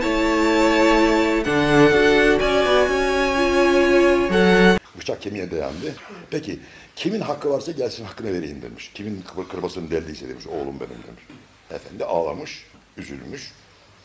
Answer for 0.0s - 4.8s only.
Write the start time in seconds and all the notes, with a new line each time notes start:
0.00 A3 E4 C#5 A5
1.43 D3 D4 A4 F#5
1.91 D4 F#4
2.39 C#4 D5 G#5
2.65 B3
2.87 C#4 C#5
3.36 F4
4.28 F#3 A4 F#5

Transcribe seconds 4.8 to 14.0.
bıçak kemiğe dayandı. Peki kimin hakkı varsa gelsin hakkını vereyim demiş. Kimin kır- kırbasını deldiyse demiş oğlum benim demiş. Efendi ağlamış, üzülmüş.